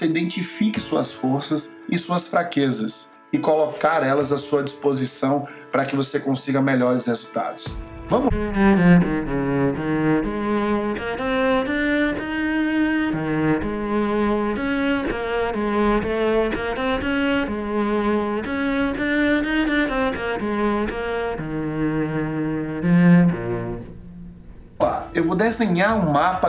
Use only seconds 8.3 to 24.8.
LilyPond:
\new Staff \with { instrumentName = "cello" } { \time 4/4 \tempo 4 = 124 gis8 g8 f8 dis8 cis4 dis4 | gis4. ais8 c'4 d'4 | dis'2 dis4 gis4~ | gis4 cis'4 ais4 gis4 |
a4 ais8 c'8 cis'4 gis4~ | gis4 cis'4 d'4 dis'8 d'8 | c'8 ais8 gis4 ais4 dis4~ | dis2 f4 ais,4 | }